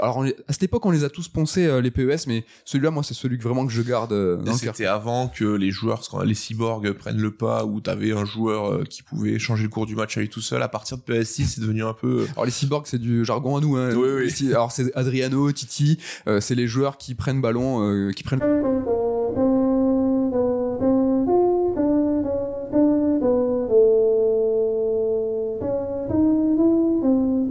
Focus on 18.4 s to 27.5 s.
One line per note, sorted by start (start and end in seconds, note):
18.40 18.62 D4
18.62 18.85 C4
18.85 19.33 A#3
19.35 20.31 C4
20.31 20.79 B3
20.80 21.26 C4
21.26 21.74 F4
21.76 22.23 D4
22.23 22.71 C#4
22.72 23.20 D4
23.21 23.68 B3
23.68 25.60 A3
25.60 26.08 C#4
26.09 26.56 D#4
26.56 27.02 E4
27.02 27.50 C4